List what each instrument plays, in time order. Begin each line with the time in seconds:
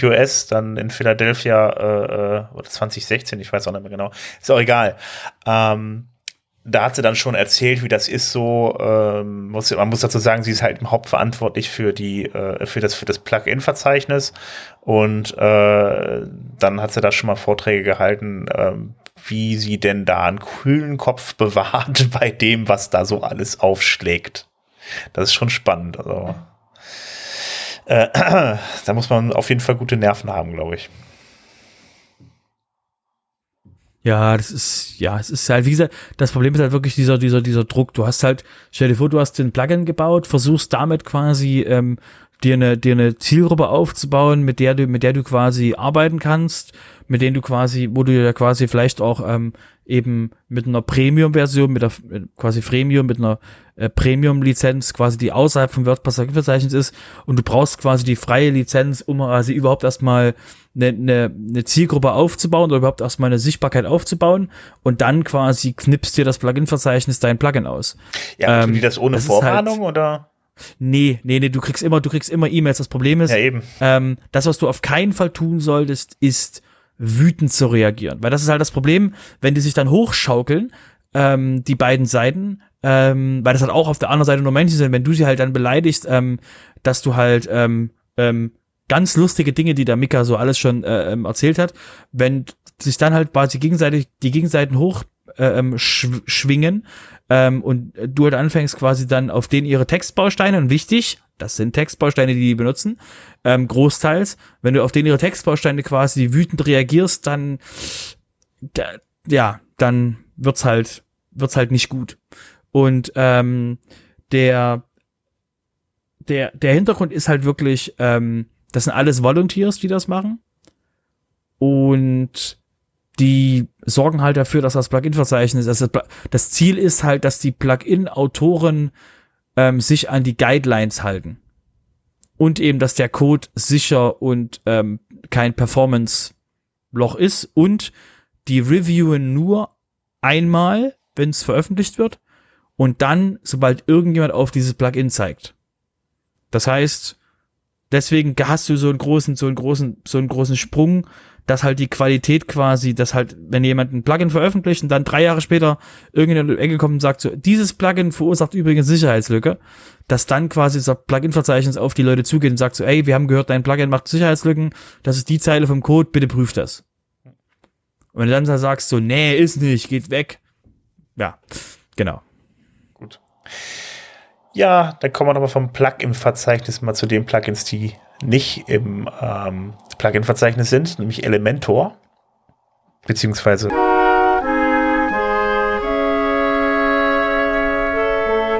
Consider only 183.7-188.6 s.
183.70 bassoon D#4, clarinet F#4, oboe A#4, flute F#5
184.40 bassoon C4, clarinet D#4, oboe G#4, flute G#5
185.10 bassoon G#3, clarinet G#4, oboe C5
185.80 bassoon C#4, oboe C#5, flute E5
187.92 clarinet A4
188.25 bassoon A3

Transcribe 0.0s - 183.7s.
US, dann in Philadelphia, äh, äh, oder 2016, ich weiß auch nicht mehr genau. Ist auch egal. Ähm, da hat sie dann schon erzählt, wie das ist so. Ähm, muss, man muss dazu sagen, sie ist halt hauptverantwortlich für die äh, für das für das Plugin-Verzeichnis und äh, dann hat sie da schon mal Vorträge gehalten, ähm, wie sie denn da einen kühlen Kopf bewahrt bei dem, was da so alles aufschlägt. Das ist schon spannend. Also. Äh, da muss man auf jeden Fall gute Nerven haben, glaube ich. Ja, das ist, ja, es ist halt, wie gesagt, das Problem ist halt wirklich dieser, dieser, dieser Druck. Du hast halt, stell dir vor, du hast den Plugin gebaut, versuchst damit quasi ähm, dir eine, dir eine Zielgruppe aufzubauen, mit der du, mit der du quasi arbeiten kannst, mit denen du quasi, wo du ja quasi vielleicht auch ähm, eben mit einer Premium-Version, mit der quasi Freemium, mit einer äh, Premium-Lizenz quasi, die außerhalb vom WordPress-Verzeichnis ist und du brauchst quasi die freie Lizenz, um quasi überhaupt erstmal eine, eine, eine Zielgruppe aufzubauen oder überhaupt erstmal eine Sichtbarkeit aufzubauen und dann quasi knippst dir das Plugin-Verzeichnis dein Plugin aus. Ja, ähm, die das ohne das Vorwarnung halt, oder? Nee, nee, nee, du kriegst immer, du kriegst immer E-Mails. Das Problem ist, ja, eben. Ähm, das, was du auf keinen Fall tun solltest, ist wütend zu reagieren. Weil das ist halt das Problem, wenn die sich dann hochschaukeln, ähm, die beiden Seiten, ähm, weil das halt auch auf der anderen Seite nur Menschen sind, wenn du sie halt dann beleidigst, ähm, dass du halt ähm, ähm, ganz lustige Dinge, die der Mika so alles schon äh, ähm, erzählt hat, wenn sich dann halt quasi gegenseitig die Gegenseiten hoch äh, ähm, schw schwingen ähm, und du halt anfängst quasi dann auf denen ihre Textbausteine und wichtig, das sind Textbausteine, die die benutzen, ähm, großteils, wenn du auf denen ihre Textbausteine quasi wütend reagierst, dann da, ja, dann wird's halt wird's halt nicht gut. Und ähm, der der der Hintergrund ist halt wirklich ähm, das sind alles Volunteers, die das machen. Und die sorgen halt dafür, dass das Plugin-Verzeichnis, also das Ziel ist halt, dass die Plugin-Autoren ähm, sich an die Guidelines halten. Und eben, dass der Code sicher und ähm, kein Performance-Loch ist. Und die reviewen nur einmal, wenn es veröffentlicht wird. Und dann, sobald irgendjemand auf dieses Plugin zeigt. Das heißt, deswegen hast du so einen großen, so einen großen, so einen großen Sprung, dass halt die Qualität quasi, dass halt, wenn jemand ein Plugin veröffentlicht und dann drei Jahre später irgendeine Ecke kommt und sagt so, dieses Plugin verursacht übrigens Sicherheitslücke, dass dann quasi das Plugin-Verzeichnis auf die Leute zugeht und sagt so, ey, wir haben gehört, dein Plugin macht Sicherheitslücken, das ist die Zeile vom Code, bitte prüf das. Und wenn du dann sagst so, nee, ist nicht, geht weg. Ja, genau. Gut. Ja, dann kommen wir nochmal vom Plugin-Verzeichnis mal zu den Plugins, die nicht im ähm, Plugin-Verzeichnis sind, nämlich Elementor, beziehungsweise